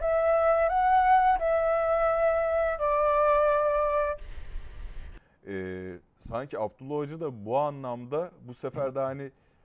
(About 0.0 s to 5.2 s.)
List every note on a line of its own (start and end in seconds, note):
0.00 0.68 E5
0.68 1.38 F#5
1.38 2.78 E5
2.78 4.18 D5